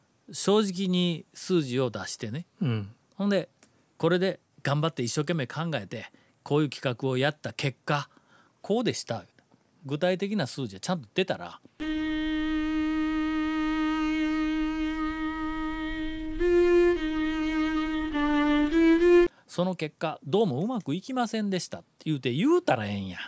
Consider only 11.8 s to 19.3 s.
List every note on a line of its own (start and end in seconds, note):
11.80 16.39 D#4
16.39 16.95 F4
16.95 18.11 D#4
18.13 18.70 D4
18.71 18.99 E4
18.99 19.27 F4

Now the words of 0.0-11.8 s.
正直に数字を出してね。うん。ほんでこれで頑張って一生懸命考えてこういう企画をやった結果こうでした。具体的な数字がちゃんと出たら